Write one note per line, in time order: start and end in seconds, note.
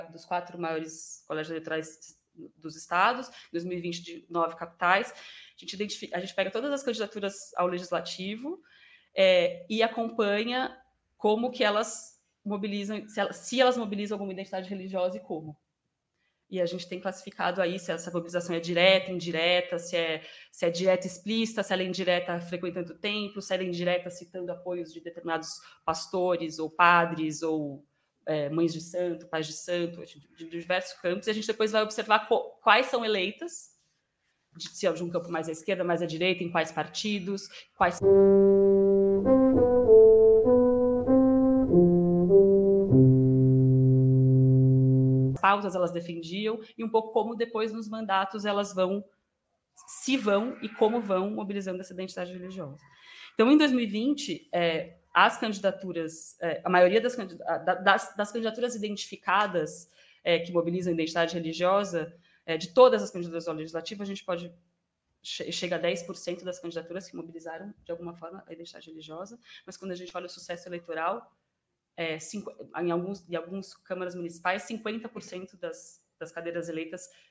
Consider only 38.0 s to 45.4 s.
38.01 39.23 G3
39.25 39.55 C4
39.56 39.85 B3
39.85 40.44 A3
40.44 41.05 B3
41.06 41.67 C4
41.71 42.28 F3
42.28 42.89 G3
42.90 45.35 C3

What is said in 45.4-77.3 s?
pautas elas defendiam, e um pouco como depois nos mandatos elas vão, se vão e como vão mobilizando essa identidade religiosa. Então, em 2020, é, as candidaturas, é, a maioria das, das, das candidaturas identificadas é, que mobilizam a identidade religiosa, é, de todas as candidaturas ao legislativo, a gente pode chega a 10% das candidaturas que mobilizaram de alguma forma a identidade religiosa, mas quando a gente olha o sucesso eleitoral, é, cinco, em alguns algumas câmaras municipais, 50% das, das cadeiras eleitas